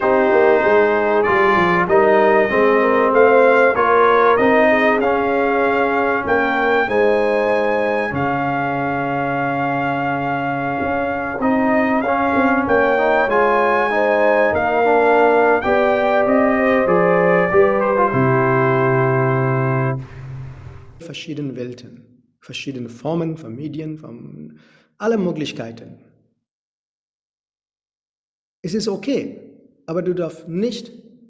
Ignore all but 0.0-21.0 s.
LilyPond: <<
  \new Staff \with { instrumentName = "trumpet" } { \time 4/4 \tempo 4 = 96 c''2 d''4 dis''4~ | dis''4 f''4 cis''4 dis''4 | f''2 g''4 gis''4~ | gis''4 f''2.~ |
f''2~ f''16 dis''4 f''8.~ | f''16 g''4 gis''2 f''8.~ | f''4 g''4 dis''4 d''4~ | d''8 c''2.~ c''8 | }
  \new Staff \with { instrumentName = "horn" } { \time 4/4 g'4 gis'2 ais'4 | gis'8 ais'8 c''4 ais'4. gis'8~ | gis'2 ais'4 c''4~ | c''4 gis'2.~ |
gis'1~ | gis'16 cis''2 c''4 ais'8.~ | ais'4 d''4. c''4. | b'4 g'2. | }
  \new Staff \with { instrumentName = "trombone" } { \time 4/4 dis'2 f'4 dis'4 | c'2 f'4 dis'4 | cis'2. dis'4~ | dis'4 cis'2.~ |
cis'2~ cis'16 dis'4 cis'8.~ | cis'8. dis'8 f'4 dis'4. d'16~ | d'4 g'2 gis'4 | g'8. f'16 e'2. | }
  \new Staff \with { instrumentName = "tuba" } { \time 4/4 c'8 ais8 gis4 g8 f8 g4 | gis4 a4 ais4 c'4 | cis'2 ais4 gis4~ | gis4 cis2.~ |
cis4~ cis16 cis'4 c'4 cis'8 c'16~ | c'16 ais4 gis2 ais8.~ | ais4 b4 c'4 f4 | g4 c2. | }
>>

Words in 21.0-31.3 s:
verschiedenen Welten, verschiedene Formen von Medien, von allen Möglichkeiten. Es ist okay, aber du darfst nicht